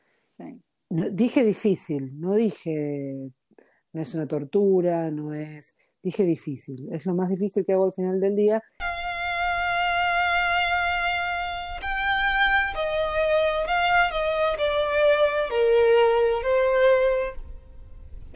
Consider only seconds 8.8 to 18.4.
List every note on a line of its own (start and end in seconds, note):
8.80 11.80 F5
11.81 12.74 G5
12.74 13.67 D#5
13.67 14.10 F5
14.10 14.57 D#5
14.58 15.50 D5
15.50 16.42 A#4
16.42 17.35 C5